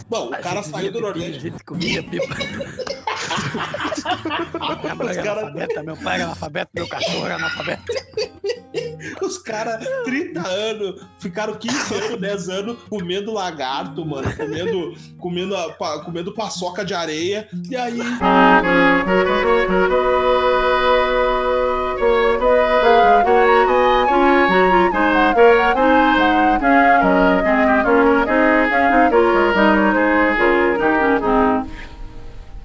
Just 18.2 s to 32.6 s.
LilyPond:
<<
  \new Staff \with { instrumentName = "flute" } { \time 4/4 \tempo 4 = 143 gis'4 cis''2. | dis''1~ | dis''4 cis''4 dis''4 f''4 | fis''8 ais''8 gis''2 ais''4 |
gis''8 fis''8 f''8 fis''8 gis''4 fis''4 | f''4 dis''2 cis''4 | dis''4 f''4 cis''4 dis''8 cis''8 | c''4 ais'2 gis'4 | }
  \new Staff \with { instrumentName = "oboe" } { \time 4/4 dis'4 gis'4 ais'8 b'8 cis''8 ais'8 | b'1~ | b'4 cis''4 b'2 | cis''4 dis''4 cis''2 |
c''4 cis''4 c''2 | gis'4 ais'4 gis'8 g'8 f'8 ais'8 | gis'2 ais'2 | gis'2 g'4 dis'4 | }
  \new Staff \with { instrumentName = "clarinet" } { \time 4/4 c'4 cis'4 fis'2~ | fis'1~ | fis'2. gis'4 | fis'2 f'4 fis'8 f'8 |
dis'4 ais'4 dis'2 | cis'2 c'4 cis'4 | dis'4 cis'8 dis'8 f'4 dis'4~ | dis'4 f'4 dis'8 cis'8 c'4 | }
  \new Staff \with { instrumentName = "bassoon" } { \time 4/4 fis4 f4 fis8 gis8 ais8 fis8 | b1~ | b4 ais4 b4 ais8 gis8 | ais4 b4 cis'4 fis4 |
gis4 ais4 c'4 gis4 | cis'4 fis4 gis4 ais4 | c'4 cis'8 c'8 ais8 gis8 g4 | gis4 cis4 dis4 gis,4 | }
>>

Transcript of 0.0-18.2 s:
Bom, o cara saiu do Nordeste. Comia pipa. Os cara... meu pai era analfabeto, meu cachorro era analfabeto. Os caras, 30 anos, ficaram 15 anos, 10 anos comendo lagarto, mano, comendo, comendo, comendo paçoca de areia. E aí,